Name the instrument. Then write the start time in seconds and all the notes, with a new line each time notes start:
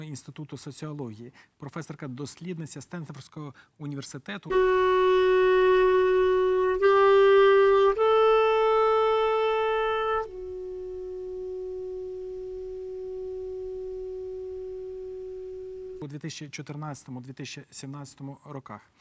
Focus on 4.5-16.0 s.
clarinet
4.50 F#4
6.79 G4
7.95 A4
10.25 F#4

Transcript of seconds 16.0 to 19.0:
у 2014-2017 роках.